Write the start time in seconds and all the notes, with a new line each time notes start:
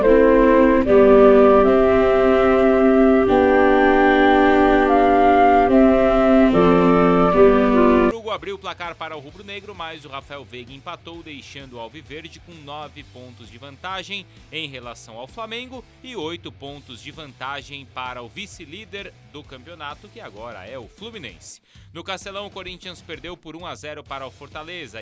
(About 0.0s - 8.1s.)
0.00 A3 E4 C5
0.07 C4
0.85 G3 B3 G4 D5
1.64 C4 E5
3.27 B3 D4 G5
4.88 F5
5.67 C4 E5
6.51 F3 A4 D5
7.32 G3 B3 G4
7.73 F4